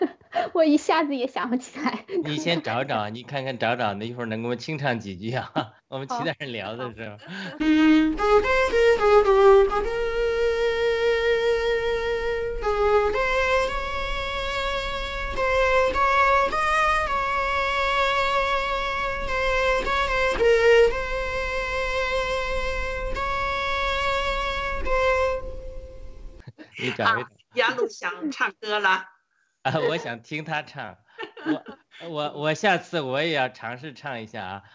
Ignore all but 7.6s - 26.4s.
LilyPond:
\new Staff \with { instrumentName = "viola" } { \time 4/4 \tempo 4 = 108 dis'4 gis'8 c''8 ais'8 gis'8 g'8. gis'16 | ais'1~ | ais'4 gis'4 c''4 cis''4~ | cis''2 c''4 cis''4 |
dis''4 cis''2.~ | cis''4 c''4 cis''8 c''8 ais'4 | c''1 | cis''2. c''4 | }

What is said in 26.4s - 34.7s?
你找一找。亚鲁想唱歌了。啊，我想听他唱。我我我下次我也要尝试唱一下啊！